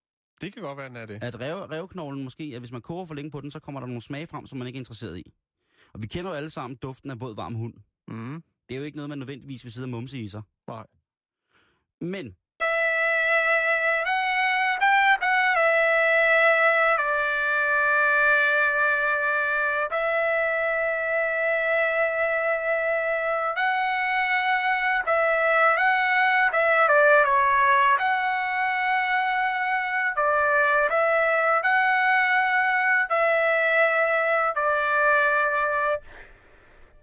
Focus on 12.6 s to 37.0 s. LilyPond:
\new Staff \with { instrumentName = "trumpet" } { \time 4/4 \tempo 4 = 82 e''2 fis''4 g''8 fis''8 | e''2 d''2~ | d''2 e''2~ | e''2. fis''4~ |
fis''4 e''4 fis''4 e''8 d''8 | cis''4 fis''2. | d''4 e''4 fis''2 | e''2 d''2 | }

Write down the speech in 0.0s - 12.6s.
Det kan godt være, den er det. At rev, revknoglen måske, at hvis man koger for længe på den, så kommer der nogle smage frem, som man ikke er interesseret i. Og vi kender jo alle sammen duften af våd, varm hund. Mm. Det er jo ikke noget, man nødvendigvis vil sidde og mumse i sig. Nej. Men